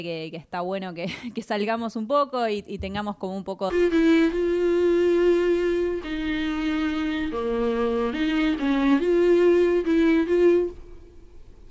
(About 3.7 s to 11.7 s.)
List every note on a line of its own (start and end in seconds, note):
3.70 3.91 F4
3.91 4.31 E4
4.31 6.01 F4
6.03 7.31 D#4
7.32 8.13 A#3
8.13 8.55 D#4
8.59 8.99 C#4
8.99 9.84 F4
9.85 10.27 E4
10.27 10.69 F4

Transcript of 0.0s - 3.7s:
que, que está bueno que, que salgamos un poco y, y tengamos como un poco